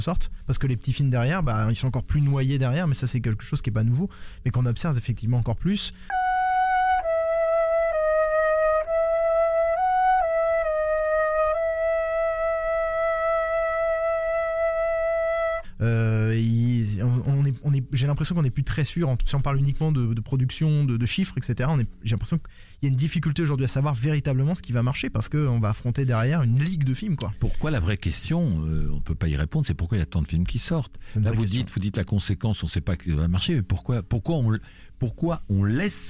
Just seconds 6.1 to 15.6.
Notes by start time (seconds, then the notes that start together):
6.10 F#5
7.02 E5
7.91 D#5
8.85 E5
9.76 F#5
10.21 E5
10.63 D#5
11.53 E5